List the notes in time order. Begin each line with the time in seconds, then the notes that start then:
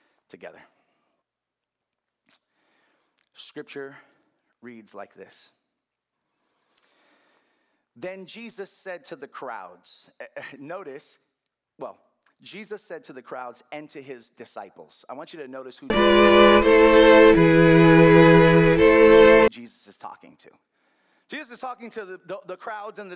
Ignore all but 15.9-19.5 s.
15.90 G#3 F4 B4 D5
16.62 A3 E4 A4 C5
17.34 E3 G#4 B4
18.76 A3 A4 C5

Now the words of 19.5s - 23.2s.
Jesus is talking to. Jesus is talking to the, the, the, crowds and the